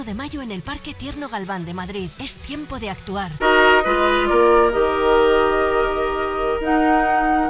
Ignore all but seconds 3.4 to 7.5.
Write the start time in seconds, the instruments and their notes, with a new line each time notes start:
3.40 bassoon D#4, clarinet F#4, oboe A#4, flute D#5
3.84 bassoon G#3, clarinet F4, oboe B4
4.26 bassoon A#3, oboe A#4, flute D5
4.71 bassoon D#3, clarinet G4, flute D#5
6.59 bassoon D#4, clarinet D#4, flute F#5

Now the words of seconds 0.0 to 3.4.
de mayo en el Parque Tierno Galván de Madrid. Es tiempo de actuar.